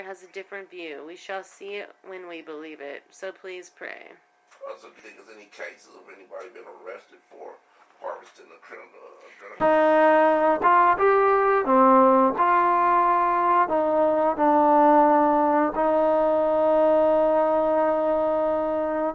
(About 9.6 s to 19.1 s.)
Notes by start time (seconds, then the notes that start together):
9.60 D#4
10.63 F4
10.98 G4
11.65 C4
12.37 F4
13.68 D#4
14.36 D4
15.75 D#4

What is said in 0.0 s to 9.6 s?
has a different view. We shall see it when we believe it. So please pray. Also, do you think there's any cases of anybody been arrested for harvesting the criminal? Uh,